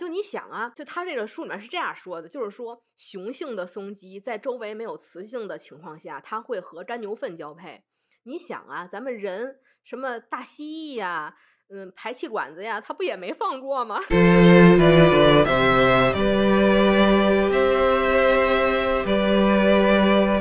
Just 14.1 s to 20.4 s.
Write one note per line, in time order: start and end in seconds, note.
14.10 14.78 F3
14.10 15.45 F4
14.10 14.77 A4
14.10 14.79 C5
14.77 15.11 E3
14.77 15.45 B4
14.77 15.45 D5
15.11 15.45 D3
15.45 16.14 C3
15.45 20.40 G4
15.45 16.14 C5
15.45 16.13 E5
16.13 17.50 G3
16.13 17.52 B4
16.13 17.49 D5
17.50 19.03 C4
17.50 19.05 C5
17.50 19.05 E5
19.05 20.40 G3
19.05 20.40 B4
19.05 20.40 D5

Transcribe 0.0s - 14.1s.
就你想啊，就他这个书里面是这样说的，就是说雄性的松鸡在周围没有雌性的情况下，它会和干牛粪交配。你想啊，咱们人什么大蜥蜴呀，嗯，排气管子呀，它不也没放过吗？